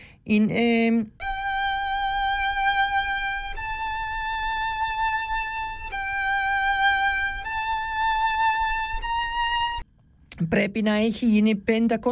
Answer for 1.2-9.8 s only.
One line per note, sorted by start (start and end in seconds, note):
1.20 3.54 G5
3.56 5.90 A5
5.91 7.44 G5
7.44 9.00 A5
9.02 9.80 A#5